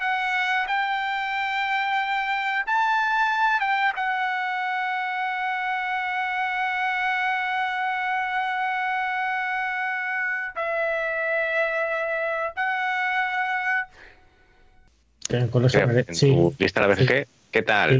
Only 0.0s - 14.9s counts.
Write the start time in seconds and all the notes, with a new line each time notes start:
0.00 F#5
0.67 G5
2.66 A5
3.60 G5
3.96 F#5
10.55 E5
12.56 F#5